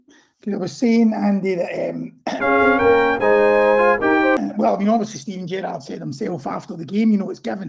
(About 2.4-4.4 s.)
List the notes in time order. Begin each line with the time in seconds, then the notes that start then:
2.40 C#4 G#4 F5
2.61 C4
2.77 A#3 A#4 G5
3.19 G#3 D#4 C5 G#5
3.77 F4
3.99 D#4 G4 A#4 G5
4.22 C5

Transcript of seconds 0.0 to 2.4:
I was saying, Andy, that um,